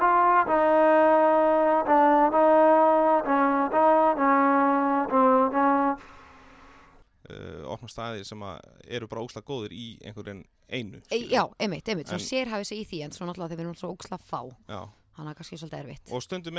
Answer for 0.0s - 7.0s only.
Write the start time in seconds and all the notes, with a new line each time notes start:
0.00 F4
0.46 D#4
1.85 D4
2.31 D#4
3.25 C#4
3.72 D#4
4.16 C#4
5.09 C4
5.51 C#4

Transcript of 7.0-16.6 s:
uh, opna staðir sem eru bara ósla góðir í einhverjum einu E, já, einmitt, einmitt, En- svona sérhæfi sig í því en svo náttúrulega þeir verðum svo óksla fá Já. þannig að kannski svolítið erfitt og stundum